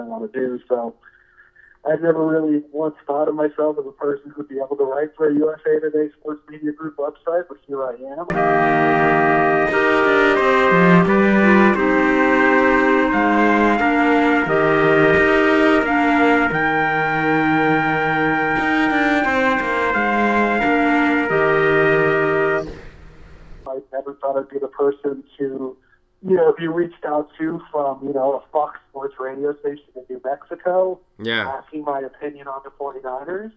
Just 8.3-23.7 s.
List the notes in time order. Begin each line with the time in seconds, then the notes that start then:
8.30 D#3 A#3 G4 D#5
9.70 D#4 G4 A#4
10.04 D4
10.35 C4 C5
10.71 F3
11.05 G3 B4 D5
11.42 F4
11.74 C4 D#4 G4 C5
13.07 G#3 C5 F5
13.78 A#3 D4 A#4
14.46 D#3 G4 D#5
15.17 D#4
15.82 A#3 D4 F5
16.50 D#3 D#4 G5
18.59 D#4
18.90 D4
19.24 C4 C5
19.60 A#3
19.93 G#3 F5
20.59 A#3 D4 A#4
21.29 D#3 G4 D#5